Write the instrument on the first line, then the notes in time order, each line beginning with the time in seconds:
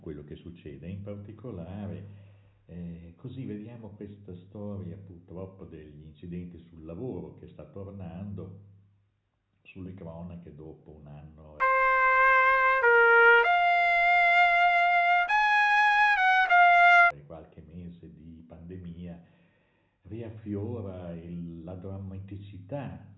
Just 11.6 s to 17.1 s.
trumpet
11.60 C5
12.82 A#4
13.43 F5
15.28 G#5
16.16 F#5
16.49 F5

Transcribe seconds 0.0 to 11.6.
quello che succede, in particolare eh, così vediamo questa storia purtroppo degli incidenti sul lavoro che sta tornando sulle cronache dopo un anno